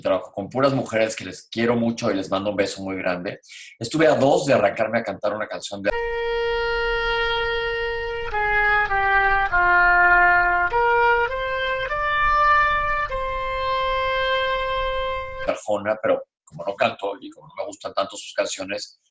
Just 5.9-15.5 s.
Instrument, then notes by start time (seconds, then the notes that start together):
oboe
5.91 A#4
8.32 G#4
8.88 G4
9.51 F4
10.71 A#4
11.29 C5
11.89 D5
13.09 C5